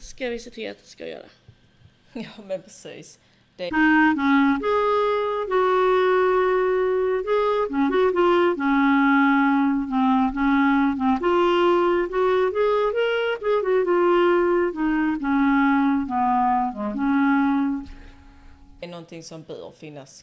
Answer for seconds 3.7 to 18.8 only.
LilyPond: \new Staff \with { instrumentName = "clarinet" } { \time 4/4 \tempo 4 = 136 dis'4 cis'4 gis'2 | fis'1 | gis'4 cis'8 fis'8 f'4 cis'4~ | cis'2 c'4 cis'4~ |
cis'8 c'8 f'2 fis'4 | gis'4 ais'4 gis'8 fis'8 f'4~ | f'4 dis'4 cis'2 | b4. gis8 cis'2 | }